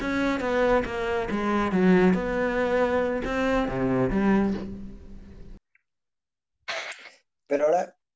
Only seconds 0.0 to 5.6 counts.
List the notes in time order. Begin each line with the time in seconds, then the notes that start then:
0.00 C#4
0.40 B3
0.85 A#3
1.30 G#3
1.72 F#3
2.13 B3
3.24 C4
3.68 C3
4.10 G3